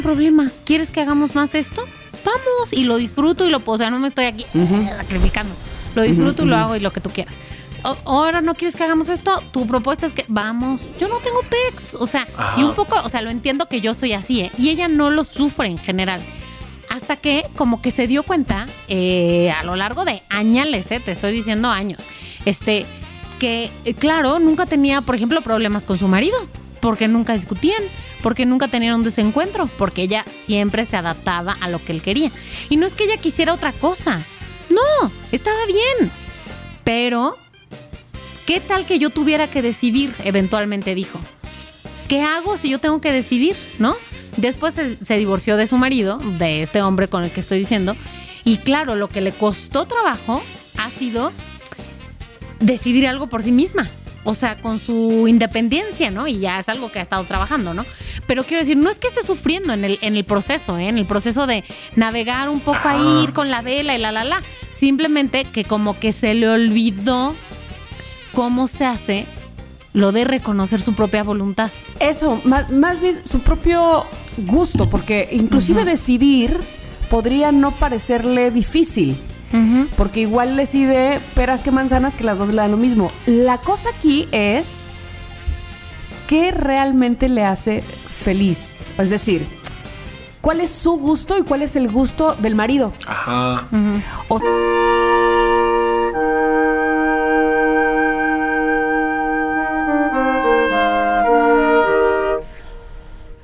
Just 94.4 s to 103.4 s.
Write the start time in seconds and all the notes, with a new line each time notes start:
94.40 A#3 F4 D5 A#5
96.12 D#3 D#4 A#4 G5
99.54 D#4
99.86 D4
100.10 C4 C5
100.42 A#3
100.68 G#3 F5
101.23 A#3 D4 A#4
101.55 D#5
101.83 D#3 G4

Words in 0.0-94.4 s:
problema. ¿Quieres que hagamos más esto? Vamos, y lo disfruto y lo puedo. O sea, no me estoy aquí eh, sacrificando. Lo disfruto y lo hago y lo que tú quieras. Ahora no quieres que hagamos esto, tu propuesta es que vamos, yo no tengo pecs, o sea, y un poco, o sea, lo entiendo que yo soy así, ¿eh? y ella no lo sufre en general. Hasta que como que se dio cuenta eh, a lo largo de añales, ¿eh? te estoy diciendo años, este, que eh, claro, nunca tenía, por ejemplo, problemas con su marido, porque nunca discutían, porque nunca tenían un desencuentro, porque ella siempre se adaptaba a lo que él quería. Y no es que ella quisiera otra cosa, no, estaba bien, pero ¿qué tal que yo tuviera que decidir? Eventualmente dijo. ¿Qué hago si yo tengo que decidir? ¿No? Después se, se divorció de su marido, de este hombre con el que estoy diciendo. Y claro, lo que le costó trabajo ha sido decidir algo por sí misma. O sea, con su independencia, ¿no? Y ya es algo que ha estado trabajando, ¿no? Pero quiero decir, no es que esté sufriendo en el, en el proceso, ¿eh? En el proceso de navegar un poco ahí, ir con la vela y la, la, la. Simplemente que como que se le olvidó cómo se hace lo de reconocer su propia voluntad. Eso, más, más bien su propio gusto, porque inclusive decidir podría no parecerle difícil. Porque igual decide peras que manzanas que las dos le dan lo mismo. La cosa aquí es qué realmente le hace feliz. Es decir, cuál es su gusto y cuál es el gusto del marido. Ajá. O